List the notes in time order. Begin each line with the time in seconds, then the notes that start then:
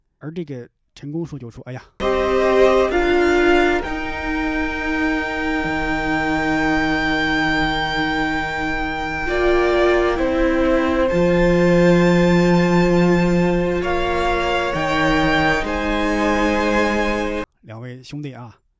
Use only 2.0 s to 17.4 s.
2.00 C4 G4 C5 D#5
2.89 D4 F4 A#4 F5
3.83 D#4 G5
5.64 D#3
9.26 A#3 F4 D5
10.16 C4 E4 C5
11.08 F3 F4 A5
13.81 A#3 C#5 F5
14.73 D#3 D#4 G5
15.62 G#3 C5 G#5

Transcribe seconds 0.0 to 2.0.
而这个陈公树就说：“哎呀，